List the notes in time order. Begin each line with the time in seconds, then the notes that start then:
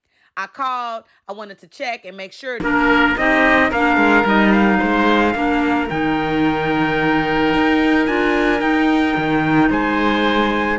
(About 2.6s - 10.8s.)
2.60 A#3 D4 A#4
3.16 C4 D#4 G4 D#5
3.70 A#3 D4 A#4 F5
3.96 G#3
4.24 G3 D#4 D#5
4.52 F5
4.78 G#3 C5
5.33 A#3 D4 A#4
5.89 D#3 D#4 G5
7.54 D#4
8.06 D4 F4 G#5
8.59 D#4 G5
9.16 D#3
9.69 G#3 C5 G#5